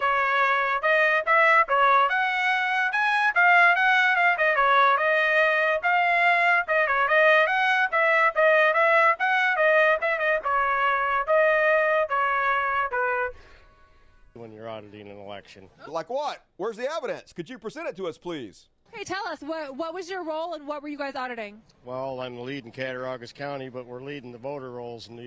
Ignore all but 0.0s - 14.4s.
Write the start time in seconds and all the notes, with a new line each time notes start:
0.00 C#5
0.81 D#5
1.25 E5
1.68 C#5
2.09 F#5
2.92 G#5
3.34 F5
3.75 F#5
4.16 F5
4.37 D#5
4.55 C#5
4.97 D#5
5.82 F5
6.67 D#5
6.87 C#5
7.07 D#5
7.47 F#5
7.91 E5
8.35 D#5
8.73 E5
9.19 F#5
9.56 D#5
10.01 E5
10.19 D#5
10.44 C#5
11.26 D#5
12.08 C#5
12.91 B4